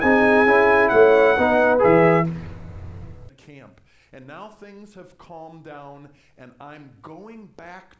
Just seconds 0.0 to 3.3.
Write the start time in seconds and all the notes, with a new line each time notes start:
0.00 C4 D#4 G#4 G#5
0.45 C#4 E4
0.88 A3 C#5 F#5
1.36 B3 D#4 B4
1.79 E3 G#4 E5